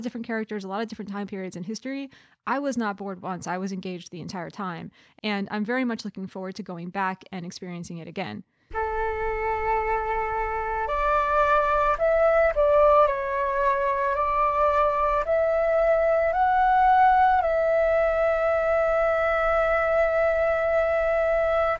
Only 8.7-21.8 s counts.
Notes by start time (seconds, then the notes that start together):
8.73 A4
10.87 D5
11.98 E5
12.55 D5
13.07 C#5
14.15 D5
15.25 E5
16.33 F#5
17.41 E5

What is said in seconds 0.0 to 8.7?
different characters, a lot of different time periods in history, I was not bored once. I was engaged the entire time. And I'm very much looking forward to going back and experiencing it again.